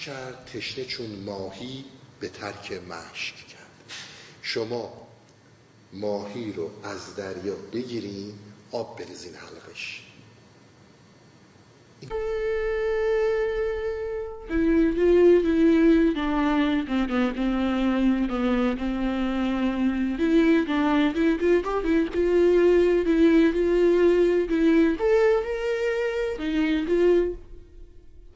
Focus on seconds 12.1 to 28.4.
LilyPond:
\new Staff \with { instrumentName = "viola" } { \time 4/4 \tempo 4 = 126 a'1~ | a'4 e'4 f'4 e'4~ | e'8 d'4. c'8 b8 c'4~ | c'4 b4 c'2~ |
c'4 e'4 d'4 e'8 f'8 | g'8 e'8 f'2 e'4 | f'2 e'4 a'4 | ais'2 dis'4 f'4 | }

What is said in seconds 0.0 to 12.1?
کرد تشنه چون ماهی به ترک مشک کرد. شما ماهی رو از دریا بگیرین آب بریزین حلقش. این